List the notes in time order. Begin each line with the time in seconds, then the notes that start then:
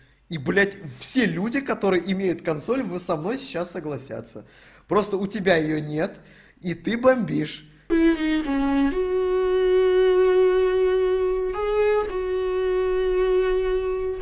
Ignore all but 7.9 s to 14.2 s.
7.90 E4
8.16 D#4
8.45 C#4
8.91 F#4
11.53 G#4
12.09 F#4